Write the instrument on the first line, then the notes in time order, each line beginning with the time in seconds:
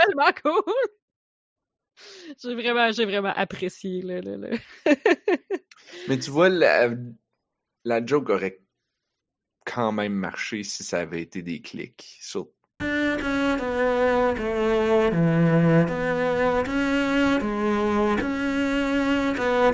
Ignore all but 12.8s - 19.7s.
cello
12.80 D4
13.21 C#4
13.59 B3
14.37 A3
15.12 E3
15.88 B3
16.66 C#4
17.40 G#3
18.20 C#4
19.37 B3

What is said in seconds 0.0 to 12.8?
C'est tellement cool. J'ai vraiment, j'ai vraiment apprécié Mais tu vois, la, la joke aurait quand même marché si ça avait été des clics sur